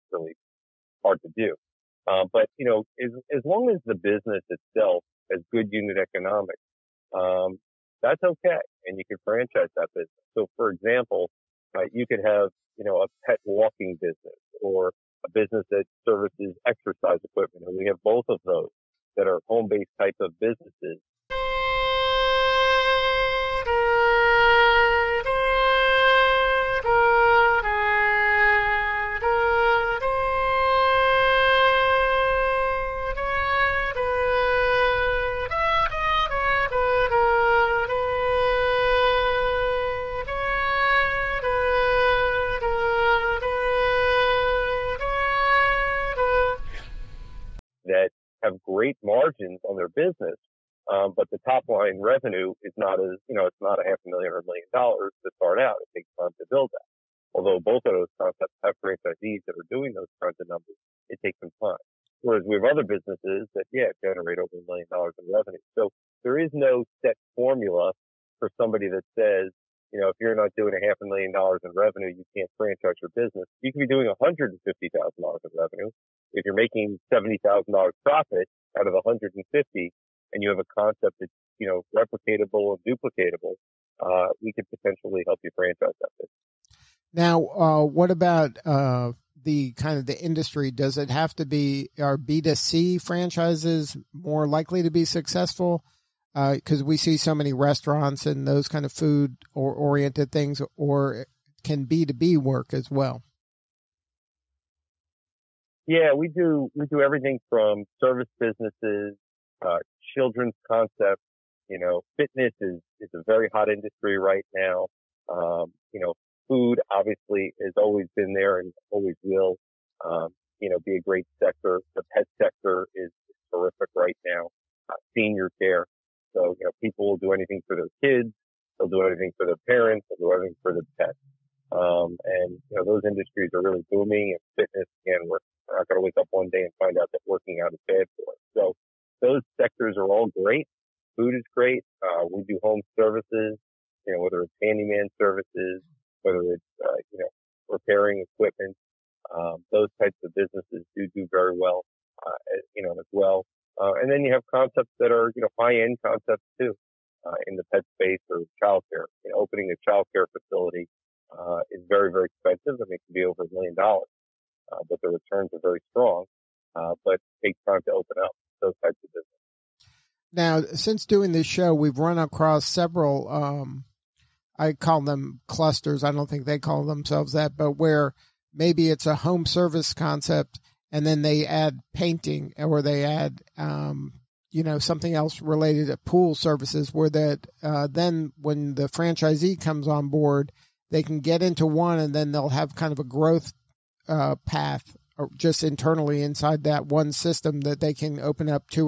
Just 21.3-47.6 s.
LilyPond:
\new Staff \with { instrumentName = "oboe" } { \time 4/4 \tempo 4 = 76 c''2. ais'4~ | ais'4 c''2 ais'4 | gis'2 ais'4 c''4~ | c''2. cis''4 |
b'2 e''8 dis''8 cis''8 b'8 | ais'4 b'2. | cis''4. b'4. ais'4 | b'2 cis''4. b'8 | }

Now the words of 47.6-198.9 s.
that have great margins on their business, um, but the top line revenue is not as, you know, it's not a half a million or a million dollars to start out. It takes time to build that. Although both of those concepts have franchisees that are doing those kinds of numbers, it takes some time. Whereas we have other businesses that, yeah, generate over a million dollars in revenue. So there is no set formula for somebody that says, you know, if you're not doing a half a million dollars in revenue, you can't franchise your business. You can be doing $150,000 in revenue if you're making seventy thousand dollars profit out of one hundred and fifty, and you have a concept that's you know replicatable and duplicatable, uh, we could potentially help you franchise that business. Now, uh, what about uh, the kind of the industry? Does it have to be are B two C franchises more likely to be successful? Because uh, we see so many restaurants and those kind of food or oriented things, or can B two B work as well? Yeah, we do, we do everything from service businesses, uh, children's concepts, you know, fitness is, is a very hot industry right now. Um, you know, food obviously has always been there and always will. um, you know, be a great sector. The pet sector is terrific right now. Uh, senior care. So, you know, people will do anything for their kids. They'll do anything for their parents. They'll do anything for their pets. Um, and, you know, those industries are really booming and fitness, again, we're to wake up one day and find out that working out is bad for us. So those sectors are all great. Food is great. Uh, we do home services, you know, whether it's handyman services, whether it's, uh, you know, repairing equipment, um, those types of businesses do do very well, uh, you know, as well. Uh, and then you have concepts that are, you know, high end concepts too, uh, in the pet space or childcare. You know, opening a childcare facility, uh, is very, very expensive. I mean, it can be over a million dollars, uh, but the returns are very strong, uh, but takes time to open up those types of business. Now, since doing this show, we've run across several, um, I call them clusters. I don't think they call themselves that, but where maybe it's a home service concept and then they add painting or they add, um, you know, something else related to pool services where that, uh, then when the franchisee comes on board, they can get into one and then they'll have kind of a growth, uh, path or just internally inside that one system that they can open up two